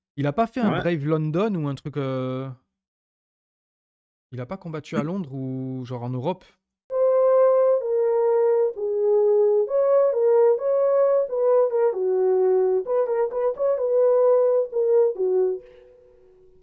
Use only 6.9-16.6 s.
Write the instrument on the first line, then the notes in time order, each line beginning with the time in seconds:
horn
6.90 C5
7.81 A#4
8.76 G#4
9.67 C#5
10.13 A#4
10.58 C#5
11.28 B4
11.70 A#4
11.92 F#4
12.85 B4
13.07 A#4
13.31 B4
13.56 C#5
13.77 B4
14.72 A#4
15.15 F#4